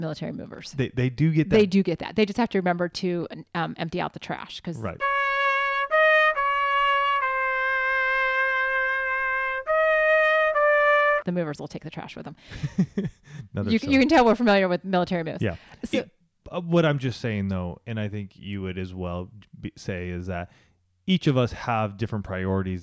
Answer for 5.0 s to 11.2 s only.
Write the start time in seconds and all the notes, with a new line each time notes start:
5.00 C#5
5.90 D#5
6.35 C#5
7.21 C5
9.66 D#5
10.54 D5